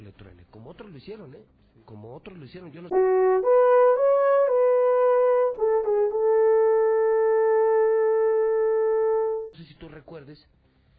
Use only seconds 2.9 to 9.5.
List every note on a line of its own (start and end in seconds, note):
2.91 3.43 F#4
3.43 3.96 B4
3.96 4.48 C#5
4.48 5.54 B4
5.58 5.84 A4
5.84 6.10 G#4
6.10 9.53 A4